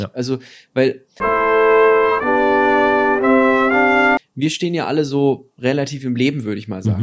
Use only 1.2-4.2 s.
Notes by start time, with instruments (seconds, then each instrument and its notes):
1.20 tuba A3, trombone E4, horn A4, trumpet C5
2.20 tuba B3, trombone D4, horn G4, trumpet D5
3.20 trombone C4, tuba C4, trumpet E5
3.70 trombone D4, trumpet F5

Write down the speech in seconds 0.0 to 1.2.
Ja. Also, weil